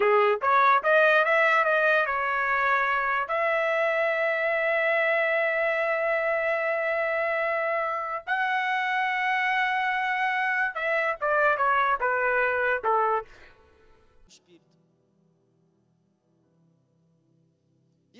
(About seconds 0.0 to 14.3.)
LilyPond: \new Staff \with { instrumentName = "trumpet" } { \time 4/4 \tempo 4 = 145 gis'4 cis''4 dis''4 e''4 | dis''4 cis''2. | e''1~ | e''1~ |
e''1 | fis''1~ | fis''2 e''4 d''4 | cis''4 b'2 a'4 | }